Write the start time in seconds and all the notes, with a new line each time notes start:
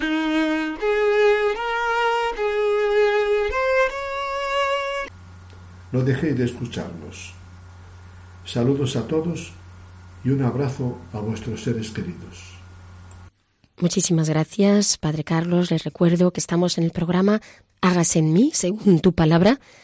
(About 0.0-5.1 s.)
0.00 D#4
0.80 G#4
1.55 A#4
2.36 G#4
3.50 C5
3.90 C#5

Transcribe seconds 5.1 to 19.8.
No dejéis de escucharnos. Saludos a todos y un abrazo a vuestros seres queridos. Muchísimas gracias, Padre Carlos. Les recuerdo que estamos en el programa Hágase en mí, según tu palabra,